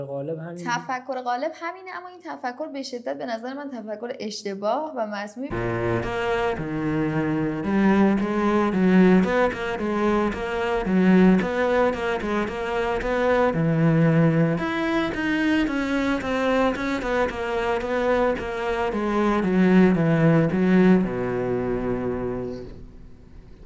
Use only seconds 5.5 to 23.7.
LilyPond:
\new Staff \with { instrumentName = "cello" } { \time 4/4 \tempo 4 = 112 ais,4 ais4 dis2 | g4 gis4 fis4 b8 ais8 | gis4 ais4 fis4 b4 | ais8 gis8 ais4 b4 e4~ |
e4 e'4 dis'4 cis'4 | c'4 cis'8 b8 ais4 b4 | ais4 gis4 fis4 e4 | fis4 b,2. | }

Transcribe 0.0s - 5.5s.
غالب همینه. تفکر غالب همینه اما این تفکر به شدت به نظر من تفکر اشتباه و مسمومی